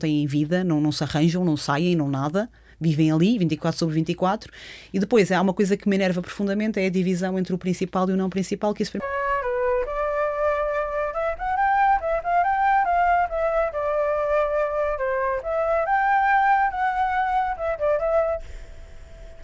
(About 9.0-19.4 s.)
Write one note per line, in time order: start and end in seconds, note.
9.00 9.41 C#5
9.41 9.84 B4
9.85 11.13 D5
11.13 11.35 E5
11.38 11.56 F#5
11.56 11.99 G5
12.00 12.21 E5
12.23 12.43 F5
12.43 12.84 G5
12.84 13.27 F5
13.29 13.72 E5
13.72 14.98 D5
14.98 15.41 C5
15.43 15.85 E5
15.85 16.70 G5
16.70 17.56 F#5
17.56 17.78 E5
17.78 17.99 D5
17.99 18.42 E5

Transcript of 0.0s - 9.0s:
têm vida, não, não se arranjam, não saem, não nada vivem ali, 24 sobre 24, e depois há uma coisa que me enerva profundamente, é a divisão entre o principal e o não principal, que isso para